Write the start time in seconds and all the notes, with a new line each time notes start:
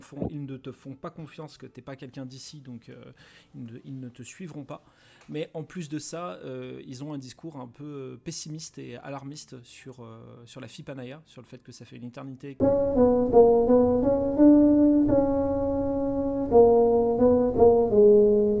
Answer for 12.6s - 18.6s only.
12.60 C#4
12.95 B3
13.32 A#3
13.67 B3
14.02 C#4
14.36 D4
15.08 C#4
16.51 A#3
17.18 B3
17.56 A#3
17.90 G#3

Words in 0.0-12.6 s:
font, ils ne te font pas confiance que t'es pas quelqu'un d'ici, donc euh, ils, ne, ils ne te suivront pas. Mais en plus de ça, euh, ils ont un discours un peu pessimiste et alarmiste sur euh, sur la fille Panaya, sur le fait que ça fait une éternité